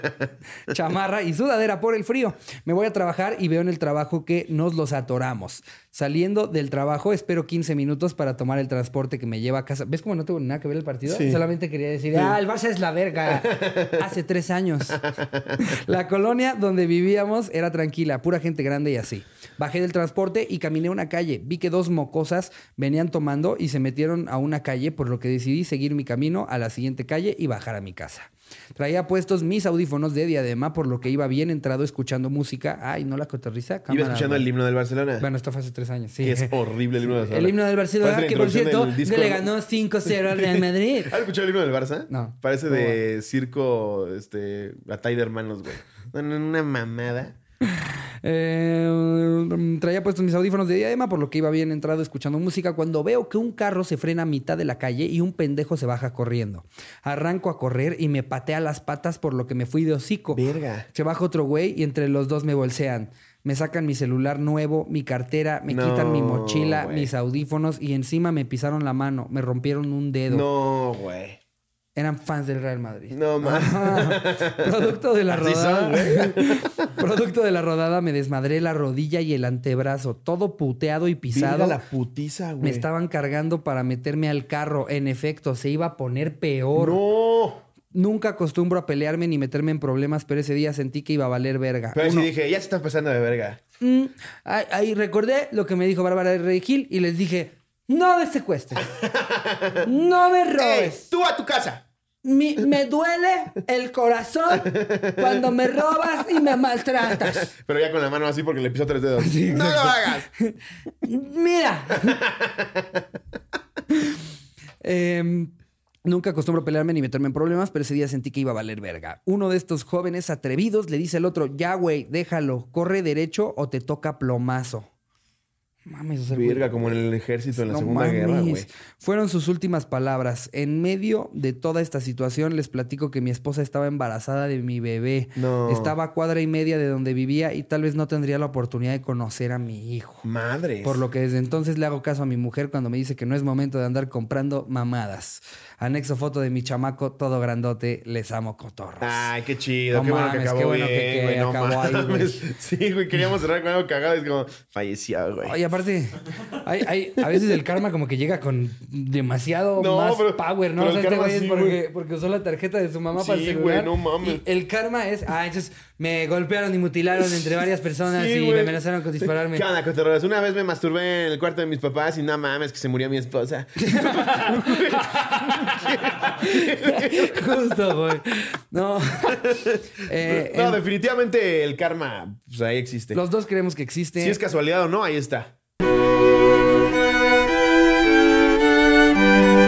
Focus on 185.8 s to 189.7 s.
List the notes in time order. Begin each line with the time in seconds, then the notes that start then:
185.80 B2 D#4 F#4 B4
186.91 B3 B4 F#5
187.47 E4 G5
188.03 C#4 A4
188.59 D4 F#5
189.14 G3 B4 G5
189.42 F#5
189.56 G5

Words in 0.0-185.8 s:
Chamarra y sudadera por el frío. Me voy a trabajar y veo en el trabajo que nos los atoramos. Saliendo del trabajo, espero 15 minutos para tomar el transporte que me lleva a casa. ¿Ves cómo no tengo nada que ver el partido? Sí. Solamente quería decir, ah, el Barça es la verga. Hace tres años. La colonia donde vivíamos era tranquila, pura gente grande y así. Bajé del transporte y caminé una calle. Vi que dos mocosas venían tomando y se metieron a una calle, por lo que decidí seguir mi camino a la siguiente calle y bajar a mi casa. Traía puestos mis audífonos de diadema, por lo que iba bien entrado escuchando música. Ay, ¿no la cotorriza? Iba Cámara, escuchando güey. el himno del Barcelona. Bueno, esto fue hace tres años, sí. que es horrible el himno del Barcelona. El himno del Barcelona, que por cierto, disco, le ganó 5-0 al Real Madrid. ¿Has escuchado el himno del Barça? No. Parece ¿Cómo de circo, este, Atay de hermanos, güey. Una mamada. Eh, traía puestos mis audífonos de diadema, por lo que iba bien entrado escuchando música, cuando veo que un carro se frena a mitad de la calle y un pendejo se baja corriendo. Arranco a correr y me patea las patas, por lo que me fui de hocico. Verga. Se baja otro güey y entre los dos me bolsean. Me sacan mi celular nuevo, mi cartera, me No, quitan mi mochila, mis audífonos y encima me pisaron la mano, me rompieron un dedo. No, güey. Eran fans del Real Madrid. No. Ajá. Producto de la son, rodada. Producto de la rodada me desmadré la rodilla y el antebrazo, todo puteado y pisado. Verga la putiza, güey. Me estaban cargando para meterme al carro. En efecto, se iba a poner peor. No. Nunca acostumbro a pelearme ni meterme en problemas, pero ese día sentí que iba a valer verga. Pero Uno, sí dije, ya se está pasando de verga. mm, ahí, ahí recordé lo que me dijo Bárbara de Regil y les dije, no me secuestres. no me ¡Ey! robes. ¡Tú a tu casa! Mi- me duele el corazón cuando me robas y me maltratas. Pero ya con la mano así porque le pisó tres dedos. Sí, ¡No lo hagas! Mira. Em, nunca acostumbro pelearme ni meterme en problemas, pero ese día sentí que iba a valer verga. Uno de estos jóvenes atrevidos le dice al otro, ya güey, déjalo, corre derecho o te toca plomazo. Mames, o sea, Verga, como en el ejército en la no Segunda mames. Guerra, güey. Fueron sus últimas palabras. En medio de toda esta situación les platico que mi esposa estaba embarazada de mi bebé. No. Estaba a cuadra y media de donde vivía y tal vez no tendría la oportunidad de conocer a mi hijo. Madre. Por lo que desde entonces le hago caso a mi mujer cuando me dice que no es momento de andar comprando mamadas. Anexo foto de mi chamaco, todo grandote. Les amo, cotorros. Ay, qué chido. No qué bueno que mames, acabó qué bueno bien, que- que güey. No acabó ahí, güey. mames. Sí, güey. Queríamos cerrar con algo cagado. Es como, falleció, güey. Oye, aparte, hay, hay- a veces el karma como que llega con demasiado No, más pero- power, ¿no? pero O sea, el este karma güey es sí, porque, güey. porque usó la tarjeta de su mamá Sí, para el celular. güey, no mames. Y el karma es, ah, entonces me golpearon y mutilaron entre varias personas Sí, y güey. me amenazaron con dispararme. ¿Qué onda, cotorros? Una vez me masturbé en el cuarto de mis papás y no mames que se murió mi esposa. Justo, güey. No. Eh, no, en- definitivamente el karma, pues ahí existe. los dos creemos que existe. Si es casualidad o no, ahí está.